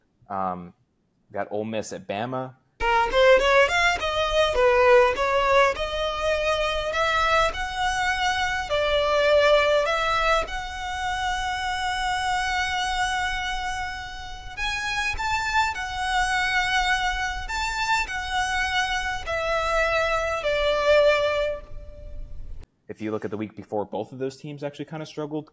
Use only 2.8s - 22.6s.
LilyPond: \new Staff \with { instrumentName = "violin" } { \time 4/4 \tempo 4 = 102 ais'8 c''8 cis''8 f''8 dis''4 b'4 | cis''4 dis''2 e''4 | fis''2 d''2 | e''4 fis''2.~ |
fis''1 | gis''4 a''4 fis''2~ | fis''4 a''4 fis''2 | e''2 d''2 | }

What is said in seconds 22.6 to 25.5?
If you look at the week before, both of those teams actually kind of struggled